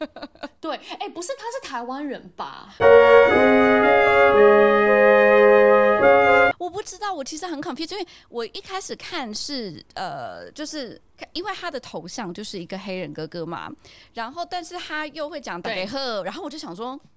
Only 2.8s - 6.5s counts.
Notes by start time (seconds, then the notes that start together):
2.80 A#3 A#4 C#5 F#5
3.30 C4 G#4 D#5
3.82 C#4 F5
4.05 C#5
4.32 G#3 D#5
4.86 C5
5.97 C#4 C#5 F5
6.25 C5